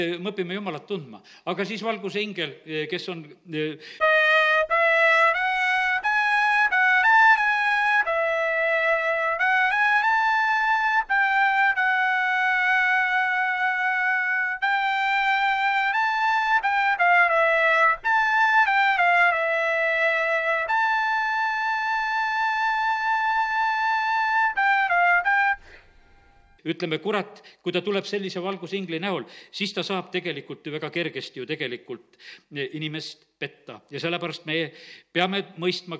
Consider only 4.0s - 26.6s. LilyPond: \new Staff \with { instrumentName = "trumpet" } { \time 4/4 \tempo 4 = 89 dis''4 e''4 fis''4 gis''4 | fis''8 a''8 gis''4 e''2 | fis''8 gis''8 a''4. g''4 fis''8~ | fis''2.~ fis''8. g''16~ |
g''4.~ g''16 a''4 g''8 f''8 e''16~ | e''8. a''4 g''8 f''8 e''4~ e''16~ | e''8. a''2.~ a''16~ | a''2~ a''8 g''8 f''8 g''8 | }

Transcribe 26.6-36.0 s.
ütleme, kurat, kui ta tuleb sellise valgusingli näol, siis ta saab tegelikult ju väga kergesti ju tegelikult inimest petta ja sellepärast me peame mõistma